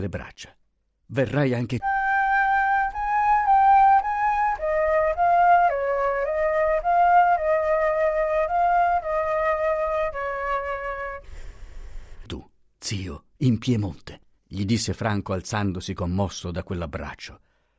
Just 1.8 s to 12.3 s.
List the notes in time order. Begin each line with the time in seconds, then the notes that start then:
1.80 G5
2.92 G#5
3.45 G5
4.01 G#5
4.58 D#5
5.15 F5
5.69 C#5
6.25 D#5
6.83 F5
7.37 D#5
8.47 F5
9.01 D#5
10.12 C#5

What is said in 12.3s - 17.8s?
tu, zio, in Piemonte, gli disse Franco alzandosi commosso da quell'abbraccio.